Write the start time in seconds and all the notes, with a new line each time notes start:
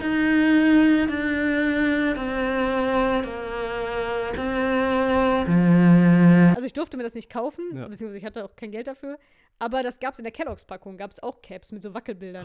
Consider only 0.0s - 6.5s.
0.00 D#4
1.08 D4
2.16 C4
3.24 A#3
4.36 C4
5.46 F3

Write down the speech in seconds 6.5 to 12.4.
Also ich durfte mir das nicht kaufen, Ja. beziehungsweise ich hatte auch kein Geld dafür. Aber das gab es in der Kelloggs-Packung, gab es auch Caps mit so Wackelbildern.